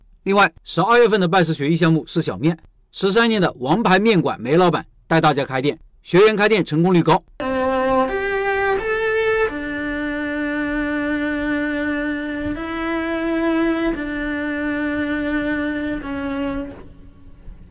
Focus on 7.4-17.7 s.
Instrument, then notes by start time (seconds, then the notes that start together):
cello
7.40 C4
8.08 G4
8.79 A4
9.48 D4
12.55 E4
13.94 D4
16.02 C#4